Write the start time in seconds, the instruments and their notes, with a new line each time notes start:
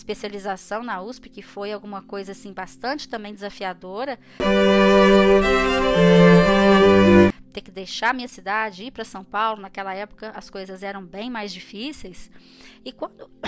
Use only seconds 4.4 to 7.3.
4.40 cello G3, viola G4, violin B4 D5
5.41 cello C4, violin C5 E5
5.67 violin F5
5.81 violin D5
5.93 cello F3, viola A4
6.44 cello G3, viola G4
6.80 cello G2, violin B4
7.04 viola F4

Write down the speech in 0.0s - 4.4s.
especialização na USP, que foi alguma coisa assim bastante também desafiadora,